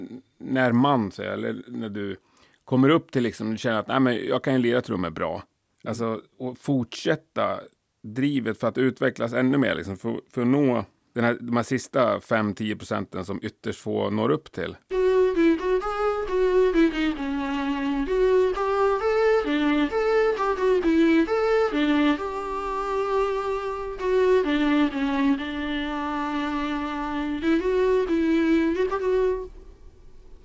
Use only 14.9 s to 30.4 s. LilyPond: \new Staff \with { instrumentName = "viola" } { \time 4/4 \tempo 4 = 132 fis'4 e'8 fis'8 gis'4 fis'4 | e'8 dis'8 cis'2 fis'4 | g'4 a'4 d'4 a'4 | g'8 fis'8 e'4 a'4 d'4 |
g'1 | fis'4 d'4 cis'4 d'4~ | d'2.~ d'8 e'8 | fis'4 e'4. fis'16 g'16 fis'4 | }